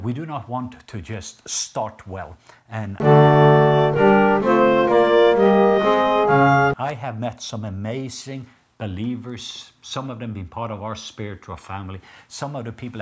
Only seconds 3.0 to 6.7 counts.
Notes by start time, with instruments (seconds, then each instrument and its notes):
3.00 double bass D3, trombone A3, saxophone F#4, clarinet D5
3.92 double bass G3, trombone D4, saxophone G4, clarinet A#4
4.40 double bass A3, trombone C4, saxophone F4, clarinet C5
4.87 trombone A#3, double bass A#3, clarinet D5
5.34 double bass G3, saxophone G4, clarinet D#5
5.81 double bass G#3, trombone C4, saxophone G#4
6.27 double bass C#3, trombone C#4, clarinet F5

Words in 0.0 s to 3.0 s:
we do not want to just start well. And